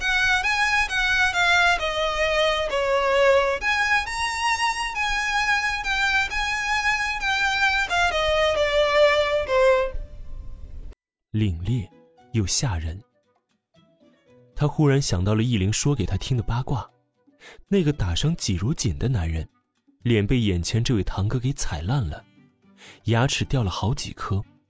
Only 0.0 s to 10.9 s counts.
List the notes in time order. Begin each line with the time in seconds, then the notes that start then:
0.00 F#5
0.43 G#5
0.88 F#5
1.33 F5
1.79 D#5
2.70 C#5
3.60 G#5
4.06 A#5
4.94 G#5
5.83 G5
6.30 G#5
7.20 G5
7.89 F5
8.11 D#5
8.56 D5
9.47 C5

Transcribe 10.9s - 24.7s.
凛冽又吓人。他忽然想到了易灵说给他听的八卦，那个打伤季如锦的男人，脸被眼前这位堂哥给踩烂了，牙齿掉了好几颗，